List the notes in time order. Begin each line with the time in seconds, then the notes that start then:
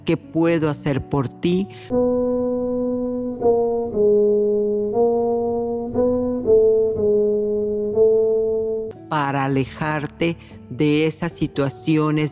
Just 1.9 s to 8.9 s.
1.90 B3
3.41 A#3
3.93 G#3
4.92 A#3
5.93 B3
6.45 A3
6.95 G#3
7.93 A3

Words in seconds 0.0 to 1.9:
qué puedo hacer por ti